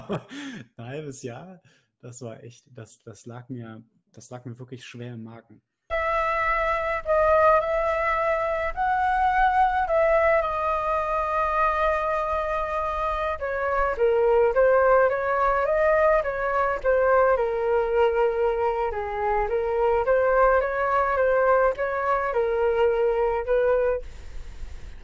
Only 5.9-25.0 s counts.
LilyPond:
\new Staff \with { instrumentName = "flute" } { \time 4/4 \tempo 4 = 106 e''2 dis''4 e''4~ | e''4 fis''2 e''4 | dis''1~ | dis''4~ dis''16 cis''4 ais'4 c''8.~ |
c''16 cis''4 dis''4 cis''4 c''8.~ | c''16 ais'2~ ais'8. gis'4 | ais'4 c''4 cis''4 c''4 | cis''4 ais'2 b'4 | }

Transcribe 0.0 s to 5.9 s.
Ein halbes Jahr, das war echt, das, das lag mir, das lag mir wirklich schwer im Magen.